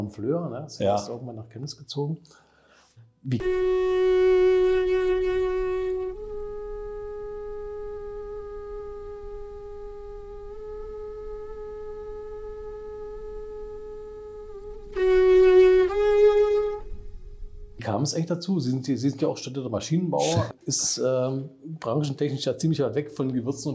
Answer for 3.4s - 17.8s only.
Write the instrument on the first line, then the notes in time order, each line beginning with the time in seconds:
viola
3.40 F#4
6.11 G#4
14.96 F#4
15.88 G#4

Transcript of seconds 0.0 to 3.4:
in Fleur, ne? Sie Ja. ist irgendwann nach Kenntnis gezogen. Wie